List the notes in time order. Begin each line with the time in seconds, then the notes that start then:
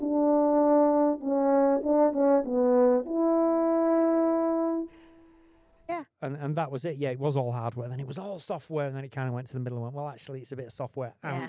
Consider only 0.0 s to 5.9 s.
0.00 D4
1.20 C#4
1.83 D4
2.12 C#4
2.45 B3
3.05 E4